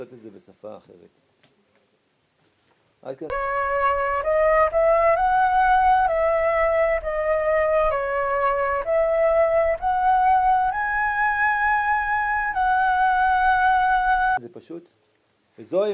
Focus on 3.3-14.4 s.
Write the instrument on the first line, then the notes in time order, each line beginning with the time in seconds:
flute
3.30 C#5
4.23 D#5
4.71 E5
5.15 F#5
6.07 E5
7.02 D#5
7.90 C#5
8.85 E5
9.79 F#5
10.71 G#5
12.53 F#5